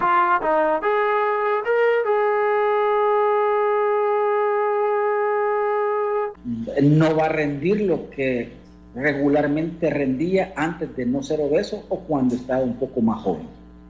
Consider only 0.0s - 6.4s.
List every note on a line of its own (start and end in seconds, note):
0.00 0.41 F4
0.42 0.81 D#4
0.81 1.63 G#4
1.64 2.04 A#4
2.04 6.33 G#4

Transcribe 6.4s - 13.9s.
no va a rendir lo que regularmente rendía antes de no ser obeso o cuando estaba un poco más joven.